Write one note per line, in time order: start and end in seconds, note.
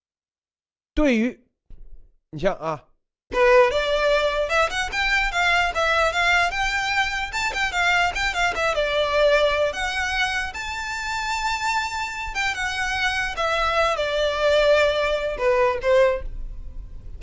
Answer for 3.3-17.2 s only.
3.33 3.70 B4
3.70 4.49 D5
4.49 4.69 E5
4.69 4.90 F#5
4.92 5.31 G5
5.31 5.72 F5
5.74 6.12 E5
6.12 6.50 F5
6.50 7.31 G5
7.32 7.52 A5
7.53 7.72 G5
7.72 8.12 F5
8.14 8.34 G5
8.34 8.54 F5
8.55 8.74 E5
8.74 9.72 D5
9.72 10.53 F#5
10.53 12.34 A5
12.34 12.54 G5
12.54 13.35 F#5
13.36 13.96 E5
13.96 15.37 D5
15.38 15.78 B4
15.81 16.22 C5